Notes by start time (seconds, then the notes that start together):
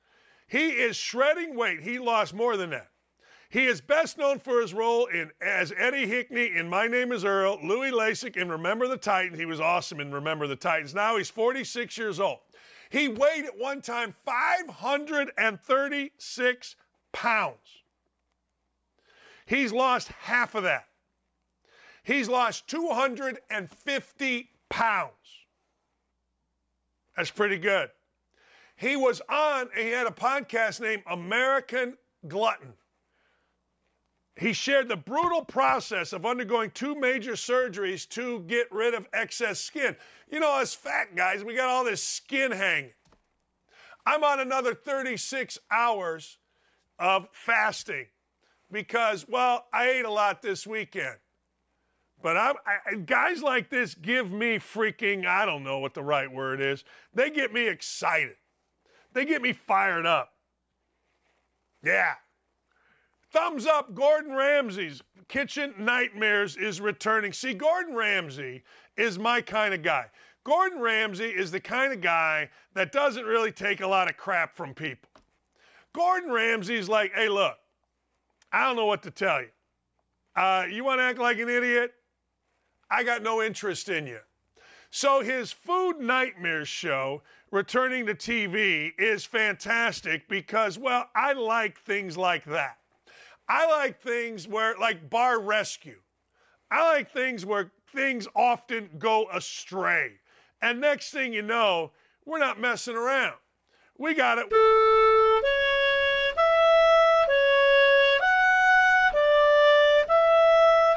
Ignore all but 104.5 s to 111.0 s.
104.51 A4
105.42 C#5
106.36 E5
107.27 C#5
108.20 F#5
109.12 D5
110.08 E5